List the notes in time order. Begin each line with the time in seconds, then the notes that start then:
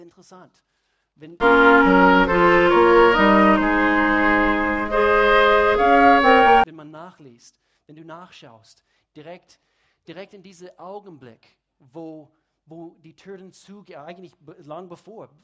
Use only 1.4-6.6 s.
1.40 A#3 C#4 F4 A#4
1.84 F#3 A#4
2.26 F3 F4 A4 C5
2.69 A#3 A#4 C#5
3.13 G3 D#4 D#5
3.56 G#3 G#4 C5
4.88 G#4 C5 D#5
5.77 C#4 C#5 F5
6.22 C4 A#4 G5
6.44 A#3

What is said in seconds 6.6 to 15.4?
wenn man nachliest, wenn du nachschaust, direkt, direkt in diesem Augenblick, wo, wo die Türen zugehen, eigentlich lang bevor,